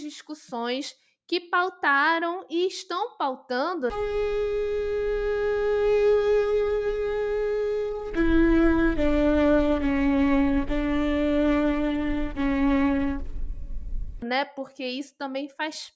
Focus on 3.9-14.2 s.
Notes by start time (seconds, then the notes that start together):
3.90 G#4
8.14 E4
8.96 D4
9.80 C#4
10.68 D4
12.35 C#4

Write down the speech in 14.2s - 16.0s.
né? Porque isso também faz